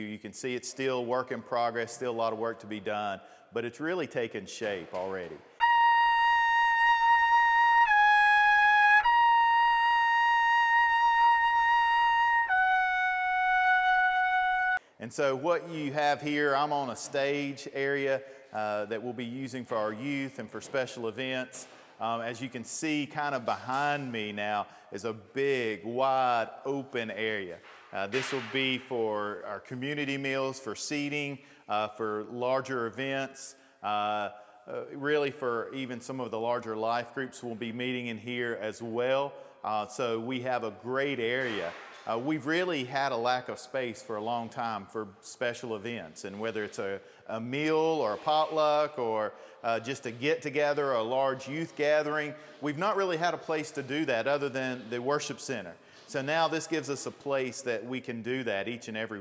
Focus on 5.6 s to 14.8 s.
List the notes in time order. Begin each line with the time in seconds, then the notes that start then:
5.60 A#5
7.87 G#5
9.03 A#5
12.48 F#5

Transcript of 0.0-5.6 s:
You can see it's still work in progress, still a lot of work to be done, but it's really taken shape already.